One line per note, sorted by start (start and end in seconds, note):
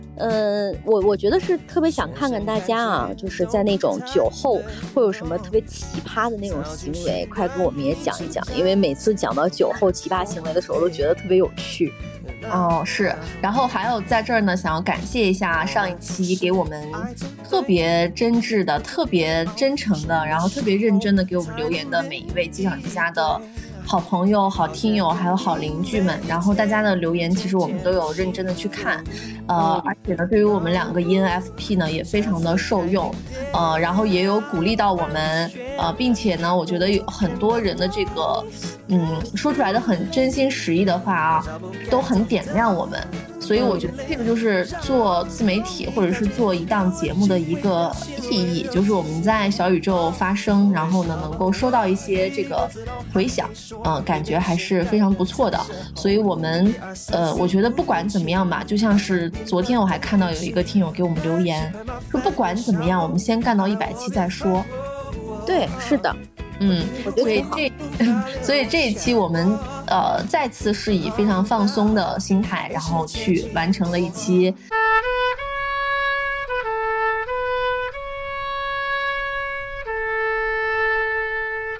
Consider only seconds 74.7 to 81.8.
74.70 75.02 A4
75.02 75.35 B4
75.37 76.48 C#5
76.48 76.63 B4
76.63 77.27 A4
77.27 77.91 B4
77.92 79.85 C#5
79.85 81.79 A4